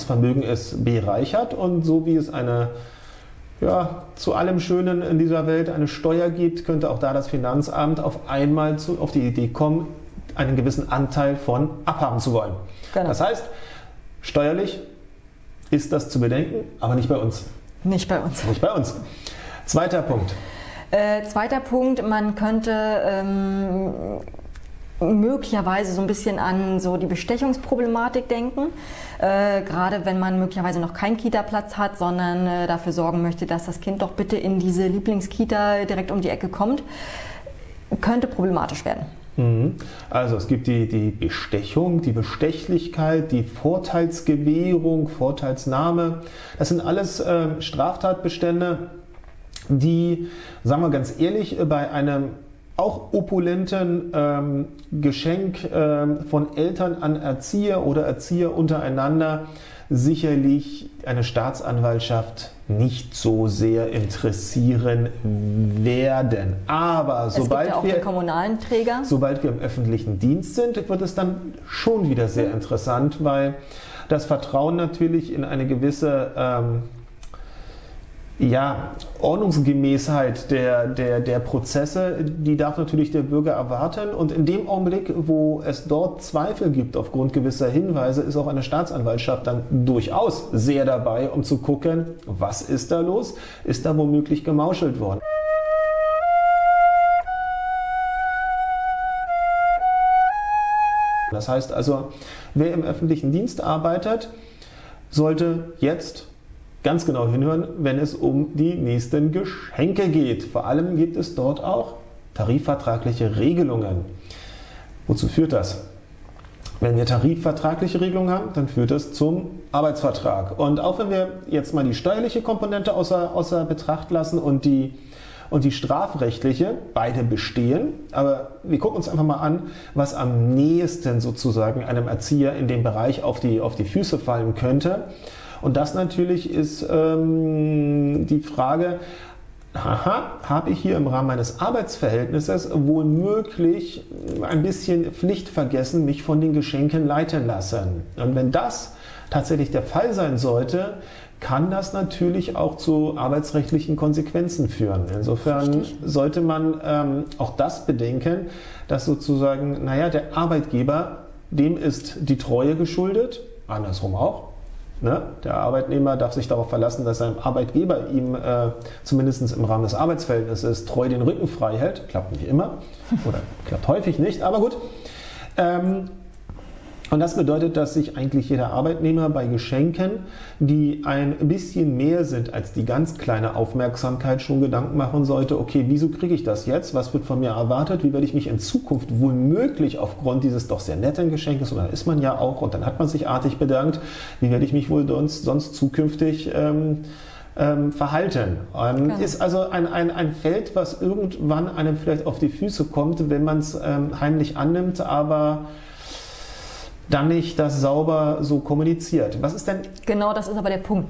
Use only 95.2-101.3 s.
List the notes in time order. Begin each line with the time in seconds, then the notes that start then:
95.20 D#5
96.20 F5
97.24 F#5
99.27 F5
99.78 F#5
100.29 G#5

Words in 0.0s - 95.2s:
Das Vermögen ist bereichert und so wie es eine ja, zu allem Schönen in dieser Welt eine Steuer gibt, könnte auch da das Finanzamt auf einmal zu, auf die Idee kommen, einen gewissen Anteil von abhaben zu wollen. Genau. Das heißt, steuerlich ist das zu bedenken, aber nicht bei uns. Nicht bei uns. Nicht bei uns. Zweiter Punkt. Äh, zweiter Punkt, man könnte ähm, möglicherweise so ein bisschen an so die Bestechungsproblematik denken. Äh, gerade wenn man möglicherweise noch keinen Kita-Platz hat, sondern äh, dafür sorgen möchte, dass das Kind doch bitte in diese Lieblingskita direkt um die Ecke kommt, könnte problematisch werden. Mhm. Also es gibt die, die Bestechung, die Bestechlichkeit, die Vorteilsgewährung, Vorteilsnahme. Das sind alles ähm, Straftatbestände, die, sagen wir ganz ehrlich, äh, bei einem auch opulenten ähm, Geschenk ähm, von Eltern an Erzieher oder Erzieher untereinander sicherlich eine Staatsanwaltschaft nicht so sehr interessieren werden. Aber sobald ja wir den kommunalen Träger. Sobald wir im öffentlichen Dienst sind, wird es dann schon wieder sehr interessant, weil das Vertrauen natürlich in eine gewisse ähm, ja, Ordnungsgemäßheit der, der, der Prozesse, die darf natürlich der Bürger erwarten. Und in dem Augenblick, wo es dort Zweifel gibt aufgrund gewisser Hinweise, ist auch eine Staatsanwaltschaft dann durchaus sehr dabei, um zu gucken, was ist da los? Ist da womöglich gemauschelt worden?